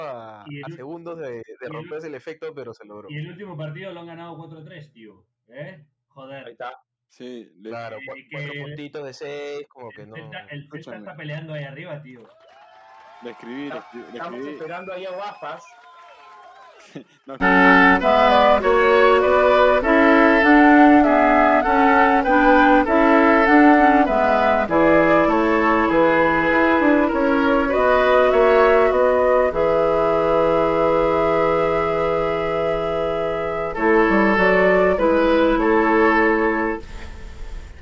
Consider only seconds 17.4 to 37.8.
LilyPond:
<<
  \new Staff \with { instrumentName = "flute" } { \time 4/4 \tempo 4 = 99 fis''4 e''8 d''8 cis''4 d''4 | e''4 fis''4 e''4 fis''4 | g''4 e''4 fis''4 e''4 | d''4 cis''4 b'2 |
cis''4 dis''4 e''4 dis''4 | e''1~ | e''2. cis''4 | d''4 b'4 cis''2 | }
  \new Staff \with { instrumentName = "oboe" } { \time 4/4 a'4 b'4 cis''4 b'4 | a'2 gis'4 a'4 | b'4 a'2 b'4 | gis'4 a'4 gis'2 |
ais'4 b'4 cis''4 b'4~ | b'1~ | b'2. a'4~ | a'4 b'4 a'2 | }
  \new Staff \with { instrumentName = "clarinet" } { \time 4/4 cis'4 b4 fis'2 | e'4 d'4 b4 cis'4 | d'4 e'4 d'8 cis'8 b4 | e'1~ |
e'4 fis'2. | gis'1~ | gis'2. e'4 | fis'4 e'2. | }
  \new Staff \with { instrumentName = "bassoon" } { \time 4/4 fis4 gis4 ais4 b4 | cis'4 d'2 cis'4 | b4 cis'4 d'4 gis4 | e4 a4 e4 e'8 d'8 |
cis'4 b4 ais4 b4 | e1~ | e2. a8 g8 | fis4 gis4 a2 | }
>>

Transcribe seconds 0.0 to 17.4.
a, el segundos de, romperse el efecto, pero se logró. Y el último partido lo han ganado 4-3, tío. ¿Eh? Ahí Joder. está. Sí, le- Claro, Eh, cuatro puntitos de seis, como que no. El Celta está peleando ahí arriba, tío. le escribí, le escribí, Estamos esperando ahí a Guapas. No,